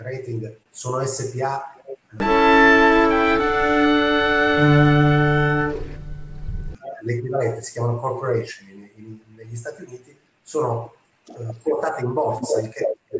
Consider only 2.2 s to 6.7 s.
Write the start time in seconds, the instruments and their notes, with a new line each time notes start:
2.20 double bass C#4, cello E4, clarinet A4, oboe A5
3.10 oboe G5
3.38 cello D4, double bass D4, oboe F#5
4.57 double bass D3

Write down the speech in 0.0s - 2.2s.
rating sono SPA, eh,